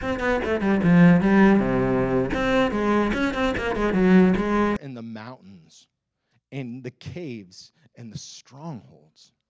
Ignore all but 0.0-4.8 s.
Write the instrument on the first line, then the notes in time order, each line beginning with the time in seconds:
cello
0.01 C4
0.19 B3
0.44 A3
0.60 G3
0.83 F3
1.20 G3
1.59 C3
2.34 C4
2.71 G#3
3.13 C#4
3.34 C4
3.57 A#3
3.75 G#3
3.93 F#3
4.36 G#3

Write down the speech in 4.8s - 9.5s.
in the mountains and the caves and the strongholds.